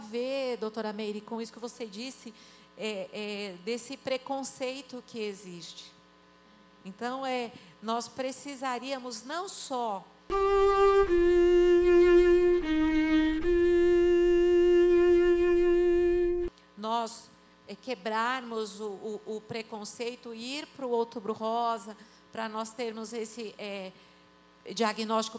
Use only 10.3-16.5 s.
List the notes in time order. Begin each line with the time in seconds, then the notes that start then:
10.30 G4
11.08 F4
12.62 D#4
13.43 F4